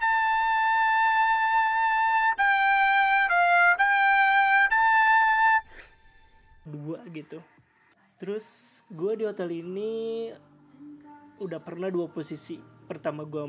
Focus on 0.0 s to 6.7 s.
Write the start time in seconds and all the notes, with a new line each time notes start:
0.00 A5
2.37 G5
3.29 F5
3.78 G5
4.70 A5